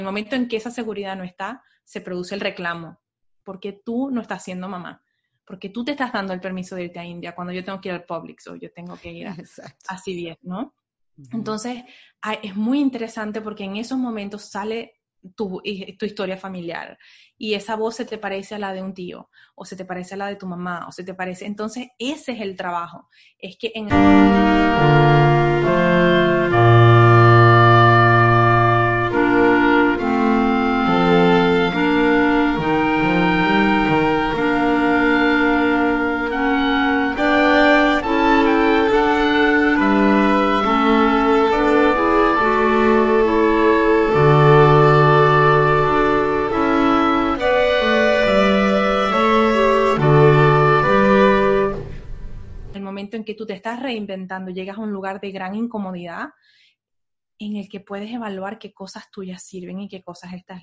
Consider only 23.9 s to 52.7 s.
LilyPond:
<<
  \new Staff \with { instrumentName = "oboe" } { \time 4/4 \tempo 4 = 69 ais'2 c''4 d''4~ | d''2 ais'4 f''4~ | f''2 g''2 | f''2~ f''16 fis''4 g''8.~ |
g''16 a''8 g''8 fis''4 e''4.~ e''16~ | e''16 d''2 cis''4 d''8.~ | d''2 e''4 fis''4 | e''2 d''2 | }
  \new Staff \with { instrumentName = "violin" } { \time 4/4 d'8 dis'8 f'2.~ | f'1 | a'4 ais'2.~ | ais'2.~ ais'16 d''8.~ |
d''16 a'2 b'4 a'8.~ | a'8. gis'8 a'2~ a'8.~ | a'2. d''4~ | d''4 cis''4 a'4 b'4 | }
  \new Staff \with { instrumentName = "clarinet" } { \time 4/4 ais2 a4 ais4~ | ais2 d'4 c'4~ | c'4 d'4 dis'2 | d'2~ d'16 cis'4 d'8.~ |
d'16 e'4 d'2 cis'8.~ | cis'16 d'8 e'8 fis'4 e'4 fis'8.~ | fis'2 e'4 b'4~ | b'4 a'8 g'8 fis'4 g'4 | }
  \new Staff \with { instrumentName = "double bass" } { \time 4/4 g4 d4 f4 ais,4~ | ais,2 ais4 a4 | f4 ais4 dis8 f8 g8 dis8 | ais2.~ ais16 b8.~ |
b16 cis'4 d'4 g4 a8.~ | a16 b4 a2 d8.~ | d4~ d16 d'8. cis'4 b8 a8 | g4 a4 d4 g4 | }
>>